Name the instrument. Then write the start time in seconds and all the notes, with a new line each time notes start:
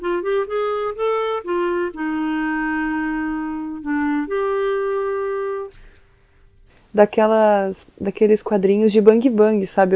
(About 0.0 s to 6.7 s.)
clarinet
0.00 F4
0.22 G4
0.47 G#4
0.95 A4
1.44 F4
1.93 D#4
3.81 D4
4.27 G4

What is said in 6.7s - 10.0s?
daquelas daqueles quadrinhos de Bang Bang, sabe?